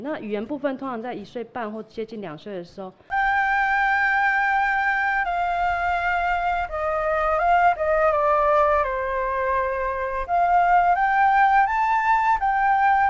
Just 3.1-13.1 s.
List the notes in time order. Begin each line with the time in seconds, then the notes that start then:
3.10 G5
5.25 F5
6.68 D#5
7.38 F5
7.76 D#5
8.12 D5
8.83 C5
10.27 F5
10.95 G5
11.66 A5
12.40 G5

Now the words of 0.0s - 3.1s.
那语言部分通常在一岁半或接近两岁的时候